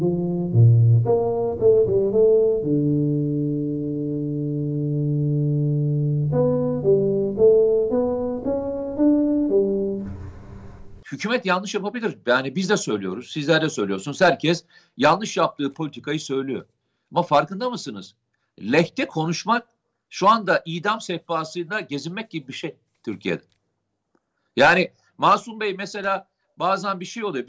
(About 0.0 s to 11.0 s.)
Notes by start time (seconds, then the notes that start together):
0.00 F3
0.52 A#2
1.05 A#3
1.60 A3
1.86 G3
2.12 A3
2.62 D3
6.32 B3
6.83 G3
7.37 A3
7.90 B3
8.44 C#4
8.96 D4
9.49 G3